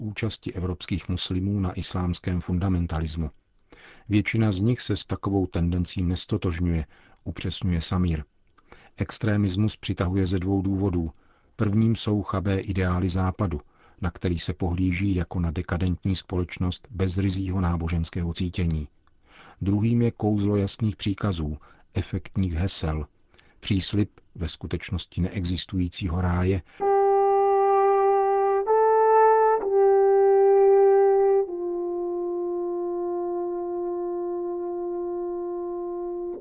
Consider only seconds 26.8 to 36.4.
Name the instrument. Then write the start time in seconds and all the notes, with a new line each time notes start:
horn
26.80 G4
28.66 A4
29.61 G4
31.47 F4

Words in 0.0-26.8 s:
účasti evropských muslimů na islámském fundamentalismu. Většina z nich se s takovou tendencí nestotožňuje, upřesňuje Samir. Extrémismus přitahuje ze dvou důvodů. Prvním jsou chabé ideály západu, na který se pohlíží jako na dekadentní společnost bez rizího náboženského cítění. Druhým je kouzlo jasných příkazů, efektních hesel, příslip ve skutečnosti neexistujícího ráje